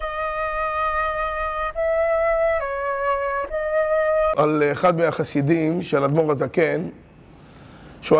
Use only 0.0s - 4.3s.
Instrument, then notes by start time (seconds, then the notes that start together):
flute
0.00 D#5
1.74 E5
2.59 C#5
3.49 D#5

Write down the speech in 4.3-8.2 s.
על אחד מהחסידים של אדמו"ר הזקן, שהוא